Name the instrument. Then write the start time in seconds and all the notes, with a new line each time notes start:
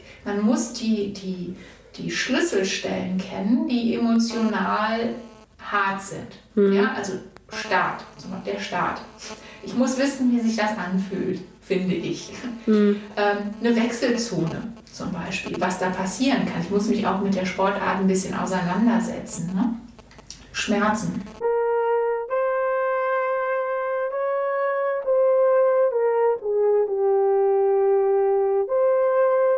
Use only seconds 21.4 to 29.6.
horn
21.40 A#4
22.29 C5
24.11 C#5
25.04 C5
25.91 A#4
26.41 G#4
26.87 G4
28.67 C5